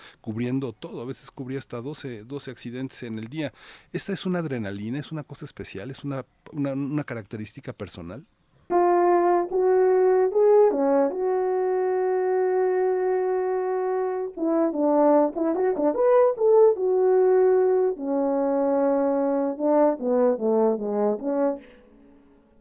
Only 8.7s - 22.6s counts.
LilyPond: \new Staff \with { instrumentName = "horn" } { \time 4/4 \tempo 4 = 149 f'2 fis'2 | gis'4 cis'4 fis'2~ | fis'1~ | fis'2 e'4 d'4~ |
d'8 e'8 fis'8 d'8 b'4 a'4 | fis'2. cis'4~ | cis'2. d'4 | b4 a4 gis4 cis'4 | }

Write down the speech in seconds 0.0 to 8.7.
cubriendo todo a veces cubría hasta 12 12 accidentes en el día. Esta es una adrenalina es una cosa especial es una, una característica personal